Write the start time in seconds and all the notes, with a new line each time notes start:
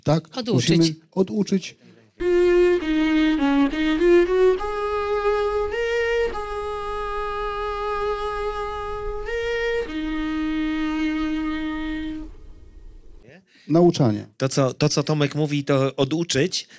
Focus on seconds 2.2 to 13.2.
2.20 F4
2.81 D#4
3.38 C#4
3.72 D#4
3.99 F4
4.26 F#4
4.59 G#4
5.72 A#4
6.33 G#4
9.27 A#4
9.88 D#4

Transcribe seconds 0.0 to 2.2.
Tak? Oduczyć. Musimy oduczyć